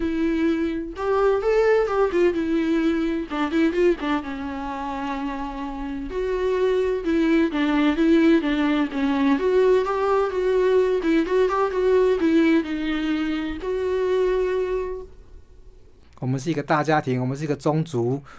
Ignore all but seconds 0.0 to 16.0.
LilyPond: \new Staff \with { instrumentName = "viola" } { \time 4/4 \tempo 4 = 128 e'2 g'4 a'4 | g'8 f'8 e'2 d'8 e'8 | f'8 d'8 cis'2.~ | cis'4 fis'2 e'4 |
d'4 e'4 d'4 cis'4 | fis'4 g'4 fis'4. e'8 | fis'8 g'8 fis'4 e'4 dis'4~ | dis'4 fis'2. | }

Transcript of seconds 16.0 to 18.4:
我们是一个大家庭，我们是一个宗族，